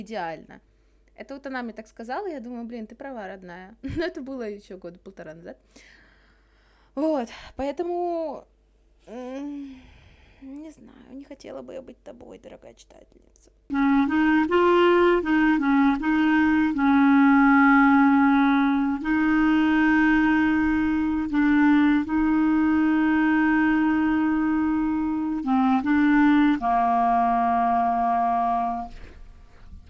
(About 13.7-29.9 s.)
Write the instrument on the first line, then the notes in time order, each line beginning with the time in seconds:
clarinet
13.70 C#4
14.07 D#4
14.48 F4
15.22 D#4
15.58 C#4
16.00 D#4
16.73 C#4
19.01 D#4
21.29 D4
22.04 D#4
25.43 C4
25.82 D4
26.60 A#3